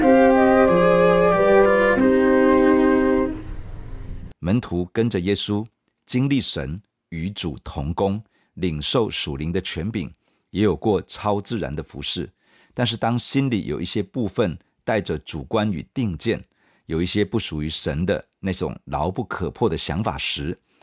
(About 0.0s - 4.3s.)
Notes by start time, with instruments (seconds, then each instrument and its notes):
0.00 tuba C4, cello G4, horn C5, flute F5
0.34 flute D#5
0.66 tuba F3, cello G#4, flute D5
1.32 tuba G3, cello G4, horn B4
1.65 cello F4
1.95 tuba C4, cello D#4, horn G4, flute C5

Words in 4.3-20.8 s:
门徒跟着耶稣，经历神与主同工，领受属灵的权柄，也有过超自然的服事。但是，当心里有一些部分带着主观与定见，有一些不属于神的那种牢不可破的想法时，